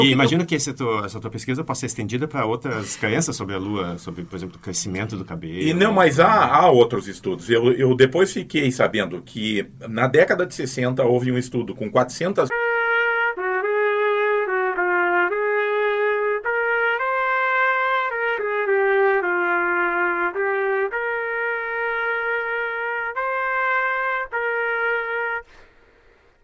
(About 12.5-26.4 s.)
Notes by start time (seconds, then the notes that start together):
12.50 A#4
13.37 F#4
13.62 G#4
14.47 F#4
14.76 F4
15.30 G#4
16.44 A#4
16.99 C5
18.10 A#4
18.39 G#4
18.67 G4
19.22 F4
20.34 G4
20.91 A#4
23.15 C5
24.32 A#4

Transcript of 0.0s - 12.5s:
E imagino que essa tua, essa tua pesquisa possa ser estendida para outras crenças sobre a Lua, sobre, por exemplo, o crescimento do cabelo. E não, mas há, há outros estudos. Eu, eu depois fiquei sabendo que na década de 60 houve um estudo com 400